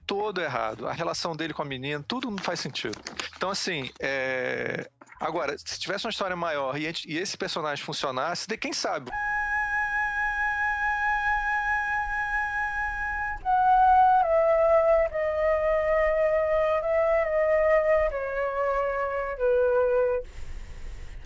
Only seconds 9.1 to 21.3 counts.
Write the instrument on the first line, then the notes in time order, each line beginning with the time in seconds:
flute
9.10 G#5
13.42 F#5
14.22 E5
15.10 D#5
16.81 E5
17.24 D#5
18.10 C#5
19.37 B4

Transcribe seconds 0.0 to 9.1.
todo errado. A relação dele com a menina, tudo não faz sentido. Então, assim, é, Agora, se tivesse uma história maior e, e, esse personagem funcionasse, de quem sabe?